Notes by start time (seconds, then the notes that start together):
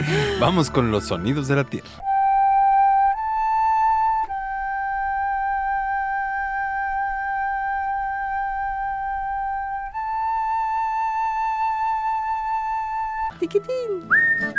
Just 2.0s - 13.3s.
2.00 G5
3.13 A5
4.27 G5
9.91 A5